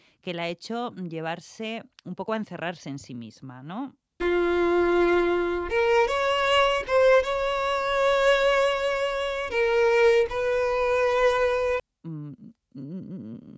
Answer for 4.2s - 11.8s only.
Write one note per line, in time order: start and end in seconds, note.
4.20 5.69 F4
5.69 6.07 A#4
6.07 6.83 C#5
6.87 7.23 C5
7.23 9.50 C#5
9.50 10.26 A#4
10.29 11.80 B4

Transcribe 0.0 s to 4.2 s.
que la ha hecho llevarse un poco a encerrarse en sí misma, ¿no?